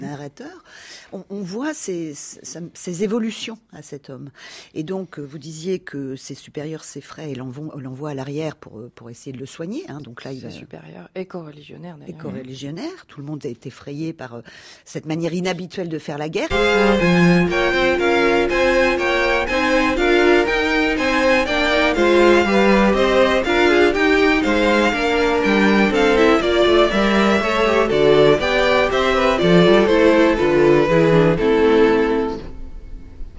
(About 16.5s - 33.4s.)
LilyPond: <<
  \new Staff \with { instrumentName = "violin" } { \time 4/4 \tempo 4 = 121 f''4 gis''4 g''4 f''4 | gis''4 g''4 gis''4 f''4 | g''4 gis''4 g''4 f''4~ | f''4 dis''4 f''4 g''4 |
f''2 g''4 f''8 e''8 | d''4 e''2 d''4 | g''4 e''4 d''4 c''4 | b'2 a'2 | }
  \new Staff \with { instrumentName = "violin" } { \time 4/4 c''2 cis''8 c''8 ais'4 | c''4 cis''4 c''4 ais'4~ | ais'4 c''4 d''4 c''4 | b'4 c''4 ais'8 gis'8 g'4 |
c''4 ais'2 a'4 | d''2 cis''4 a'4 | d''4 c''8 b'8 a'2~ | a'4 gis'4 e'2 | }
  \new Staff \with { instrumentName = "viola" } { \time 4/4 gis'4 f'2.~ | f'2 dis'4 f'4 | dis'2 d'8 dis'8 f'4 | g'2 f'4 dis'4~ |
dis'4 d'2~ d'8 e'8 | f'4 ais'4 a'8 g'8 fis'4 | g'2 f'4 e'4 | f'4 e'8 d'8 c'2 | }
  \new Staff \with { instrumentName = "cello" } { \time 4/4 gis8 g8 f4 ais8 c'8 cis'4 | c'4 ais4 c'4 d'4 | dis'4 c'4 ais4 gis4 | g4 c'4 d'4 dis'4 |
gis4 ais4 g4 c'4 | ais8 a8 g4 a4 d4 | b4 c'4 f8 g8 a4 | d4 e4 a2 | }
>>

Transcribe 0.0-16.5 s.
narrateur, on, on voit ces, ces, évolutions à cet homme. Et donc, vous disiez que ses supérieurs s'effraient et l'envoient à l'arrière pour, pour essayer de le soigner. Hein. Donc là, il va... supérieur, éco-religionnaire d'ailleurs. Éco-religionnaire. Tout le monde est effrayé par cette manière inhabituelle de faire la guerre.